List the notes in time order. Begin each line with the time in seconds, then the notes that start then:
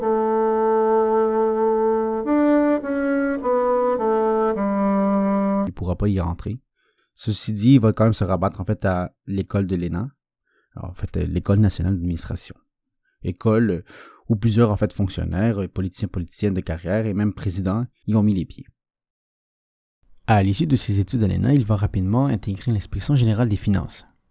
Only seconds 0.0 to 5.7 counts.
0.00 A3
2.24 D4
2.81 C#4
3.42 B3
3.97 A3
4.54 G3